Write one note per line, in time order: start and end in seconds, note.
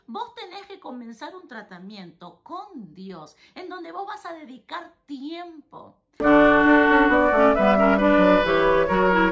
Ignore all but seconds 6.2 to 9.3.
6.20 6.64 D3
6.20 7.32 D4
6.20 7.55 F#4
6.20 6.64 D5
6.64 6.87 D4
6.64 7.12 A4
6.89 7.08 C#4
7.08 7.30 B3
7.08 7.54 D5
7.31 7.54 A3
7.31 7.56 C#4
7.54 8.17 G3
7.54 7.77 B3
7.54 7.77 B4
7.54 7.99 E5
7.77 7.98 C#4
7.77 7.97 A#4
7.97 8.42 D4
7.97 8.86 B4
7.97 8.45 D5
8.17 8.39 F#3
8.44 8.88 E3
8.44 8.88 G4
8.44 9.31 C#5
8.87 9.31 F#3
8.87 9.10 F#4
8.87 9.31 A#4
9.11 9.31 E4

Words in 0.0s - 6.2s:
Vos tenés que comenzar un tratamiento con Dios, en donde vos vas a dedicar tiempo.